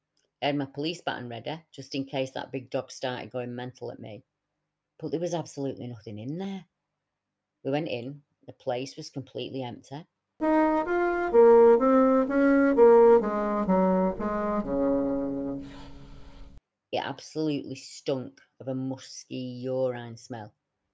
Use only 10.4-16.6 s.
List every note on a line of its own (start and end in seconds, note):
10.40 10.85 D#4
10.85 11.31 F4
11.31 11.78 A#3
11.78 12.25 C4
12.28 12.75 C#4
12.75 13.20 A#3
13.20 13.66 G#3
13.66 14.13 F#3
14.18 14.63 G#3
14.63 15.57 C#3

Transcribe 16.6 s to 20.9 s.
It absolutely stunk of a musky urine smell.